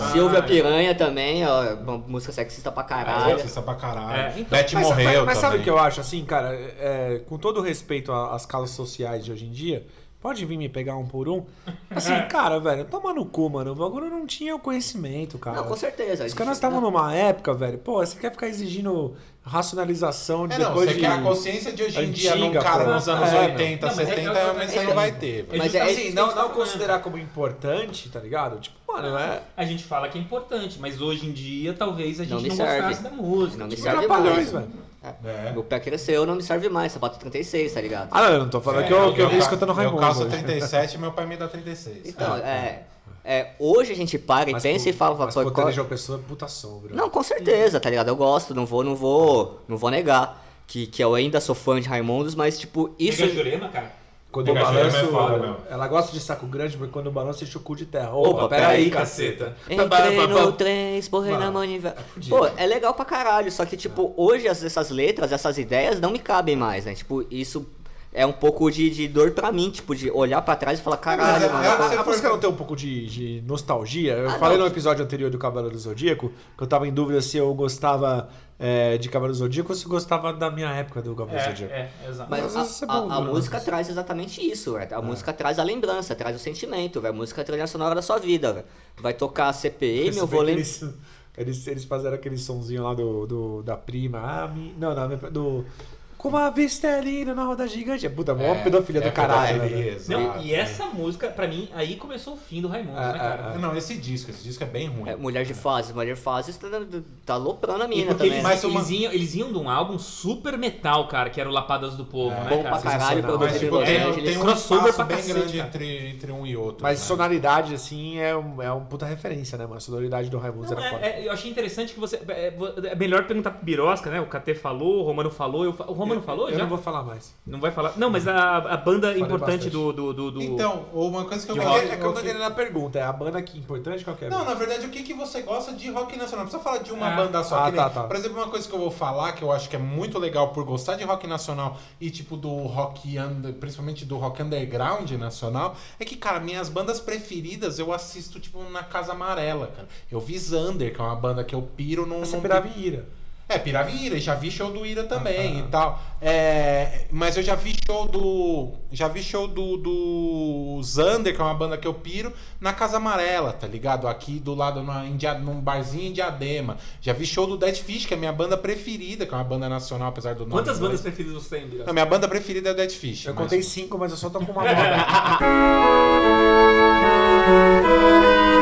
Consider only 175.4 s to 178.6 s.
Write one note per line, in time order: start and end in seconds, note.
175.40 175.80 C#4
175.40 177.02 E4
175.40 176.21 G#4
175.40 177.82 C#5
175.80 176.20 B3
176.21 177.00 A3
176.21 177.82 A4
177.00 177.41 G#3
177.00 177.82 F#4
177.45 177.83 F#3
177.82 178.61 G#3
177.82 178.23 E4
177.82 178.61 B4
178.25 178.61 D#4